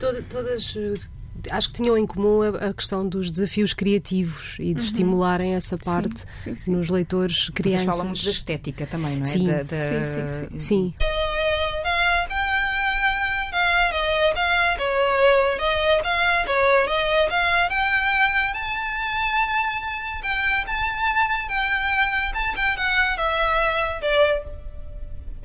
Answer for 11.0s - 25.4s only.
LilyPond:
\new Staff \with { instrumentName = "violin" } { \time 4/4 \tempo 4 = 143 dis''2 f''4 g''4~ | g''2 f''4 dis''4 | f''4 cis''2 dis''4 | f''4 cis''4 dis''4 f''4 |
g''2 a''2~ | a''2 g''4 a''4~ | a''4 g''2 a''8 g''8 | fis''4 e''2 d''4 | }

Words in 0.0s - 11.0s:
Toda, todas acho que tinham em comum a, a, questão dos desafios criativos e de uhum. estimularem essa parte sim, sim, sim. nos leitores crianças. Vocês falam muito da estética também, não é? Sim, da, da... sim, sim, sim.